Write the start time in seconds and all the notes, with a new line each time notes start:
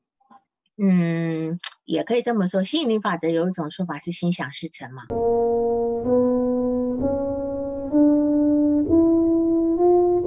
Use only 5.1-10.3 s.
5.10 A#3
6.04 B3
7.00 C#4
7.90 D4
8.88 E4
9.77 F4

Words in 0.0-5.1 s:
嗯，也可以这么说，吸引力法则有一种说法是心想事成嘛。